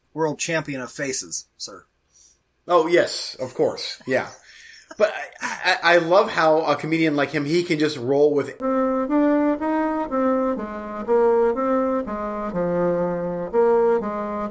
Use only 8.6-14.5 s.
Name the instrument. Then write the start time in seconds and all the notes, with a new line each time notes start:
bassoon
8.60 C4
9.08 D4
9.59 D#4
10.09 C4
10.56 G#3
11.06 A#3
11.54 C4
12.06 G#3
12.53 F3
13.51 A#3
14.00 G#3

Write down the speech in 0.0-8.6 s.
world champion of faces, sir. Oh yes, of course, yeah. But I, I, I love how a comedian like him he can just roll with